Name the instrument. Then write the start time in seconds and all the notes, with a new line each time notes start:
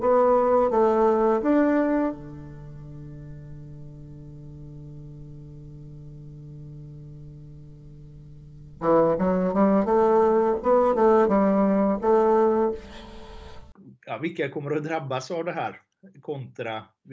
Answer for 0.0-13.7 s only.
bassoon
0.00 B3
0.70 A3
1.42 D4
2.12 D3
8.80 E3
9.18 F#3
9.53 G3
9.85 A3
10.62 B3
10.94 A3
11.28 G3
12.01 A3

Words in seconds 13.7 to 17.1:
ja, vilka kommer att drabbas av det här? kontra